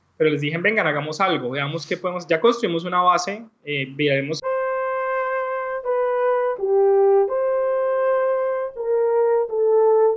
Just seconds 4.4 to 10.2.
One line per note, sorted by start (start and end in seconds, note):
4.42 5.84 C5
5.84 6.56 B4
6.59 7.28 G4
7.28 8.72 C5
8.76 9.48 A#4
9.49 10.16 A4